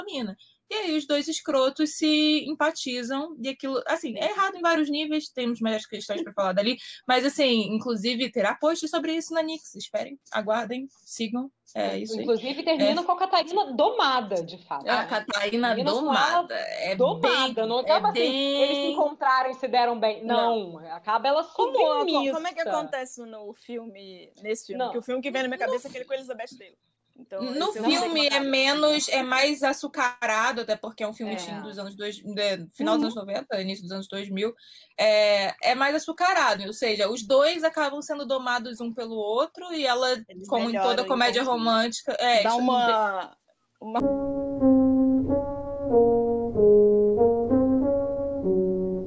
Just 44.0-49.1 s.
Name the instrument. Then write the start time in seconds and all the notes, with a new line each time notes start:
tuba
44.00 C#4
44.60 C4
45.28 C#4
45.90 A#3
46.55 G#3
47.17 A#3
47.49 C4
47.81 C#4
48.43 F#3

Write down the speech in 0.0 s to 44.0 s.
mina. E aí os dois escrotos se empatizam e aquilo, assim, é errado em vários níveis, temos mais questões para falar dali, mas assim, inclusive terá post sobre isso na Nix. Esperem, aguardem, sigam. É isso Inclusive termina é. com a Catarina domada, de fato. A Catarina domada. É domada, bem, não acaba é assim, bem... eles se encontraram e se deram bem. Não, não. acaba ela como, como é que acontece no filme, nesse filme? Não. Que o filme que vem na minha cabeça é aquele com Elizabeth Taylor. Então, no filme é menos, é mais açucarado, até porque é um filme é. dos anos dois, de, final uhum. dos anos 90, início dos anos 2000. É, é mais açucarado, ou seja, os dois acabam sendo domados um pelo outro e ela, Eles como em toda comédia romântica, é, dá uma, uma